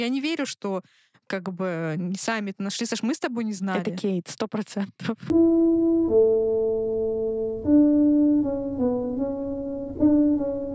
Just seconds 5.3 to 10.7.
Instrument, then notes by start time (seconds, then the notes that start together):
tuba
5.30 E4
6.08 A3
7.64 D4
8.42 C#4
8.78 B3
9.16 C#4
9.99 D4
10.36 C#4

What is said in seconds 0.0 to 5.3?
я не верю, что как бы не сами это нашли. Саш, мы с тобой не знали. Это Кейт, сто процентов.